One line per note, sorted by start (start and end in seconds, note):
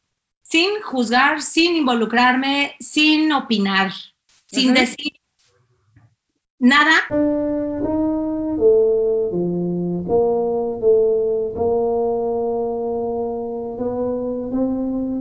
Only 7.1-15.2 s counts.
7.10 7.83 D4
7.84 8.57 D#4
8.57 9.31 A3
9.31 10.05 F3
10.08 10.80 A#3
10.80 11.54 A3
11.55 13.77 A#3
13.77 14.51 B3
14.51 15.21 C4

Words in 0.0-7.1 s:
sin juzgar, sin involucrarme, sin opinar, sin decir nada